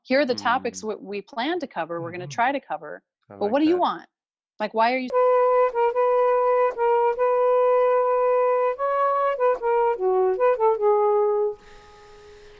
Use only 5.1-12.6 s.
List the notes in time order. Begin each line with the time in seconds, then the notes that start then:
5.10 B4
5.72 A#4
5.92 B4
6.75 A#4
7.16 B4
8.76 C#5
9.36 B4
9.60 A#4
9.96 F#4
10.37 B4
10.56 A4
10.76 G#4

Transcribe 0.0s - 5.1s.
here are the mm. topics we, we plan to cover. We're going to mm-hmm. try to cover, I but like what do that. you want? Like, why are you